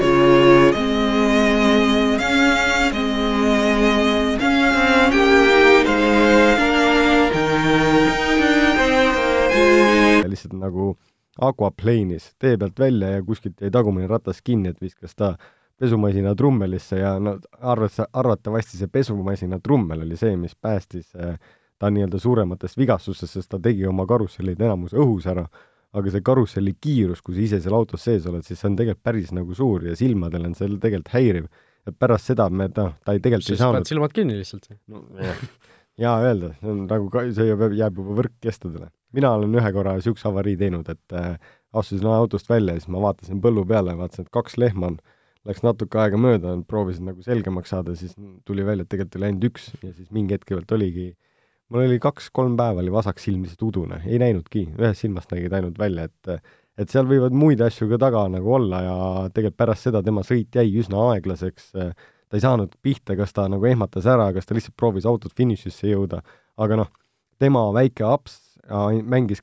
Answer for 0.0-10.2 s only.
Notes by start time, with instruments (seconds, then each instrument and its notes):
0.00 cello C#3, viola F4, violin G#4 C#5
0.72 cello G#3, viola C4, violin D#5
2.18 cello C#4, viola C#4, violin F5
2.91 cello G#3, viola C4, violin D#5
4.39 viola C#4, cello C#4, violin F5
4.74 cello C4
5.11 cello A#3, violin G4 G5
5.49 viola D#4
5.84 cello G#3, violin C5 F5
6.56 cello A#3, viola D4, violin A#4
7.30 cello D#3, viola D#4, violin G5
8.08 cello D#4
8.38 cello D4
8.76 cello C4, violin C5
9.13 cello A#3
9.48 cello G#3, viola F4, violin G#5
9.86 viola D#4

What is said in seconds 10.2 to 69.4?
ja lihtsalt nagu aquaplane'is tee pealt välja ja kuskilt jäi tagumine ratas kinni, et viskas ta pesumasina trummelisse ja no arvata, arvatavasti see pesumasina trummel oli see, mis päästis eh, ta nii-öelda suurematest vigastustest, sest ta tegi oma karussellid enamus õhus ära aga see karusselli kiirus, kui sa ise seal autos sees oled, siis see on tegelikult päris nagu suur ja silmadel on see tegelikult häiriv. et pärast seda me, noh, ta ei tegelikult siis ei saanud silmad kinni lihtsalt no,. jaa öelda, see on nagu see jääb, jääb juba võrkkestadele. mina olen ühe korra niisuguse avarii teinud, et äh, astusin autost välja ja siis ma vaatasin põllu peale, vaatasin, et kaks lehma on, läks natuke aega mööda, proovisin nagu selgemaks saada, siis tuli välja, et tegelikult oli ainult üks ja siis mingi hetk oligi mul oli kaks-kolm päeva oli vasak silm lihtsalt udune, ei näinudki, ühest silmast nägid ainult välja, et et seal võivad muid asju ka taga nagu olla ja tegelikult pärast seda tema sõit jäi üsna aeglaseks, ta ei saanud pihta, kas ta nagu ehmatas ära, kas ta lihtsalt proovis autot finišisse jõuda, aga noh, tema väike aps mängis